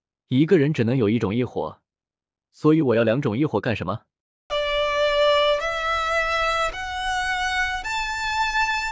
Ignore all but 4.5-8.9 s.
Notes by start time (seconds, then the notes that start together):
4.50 D5
5.60 E5
6.72 F#5
7.83 A5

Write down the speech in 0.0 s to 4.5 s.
一个人只能有一种异火，所以我要两种异火干什么？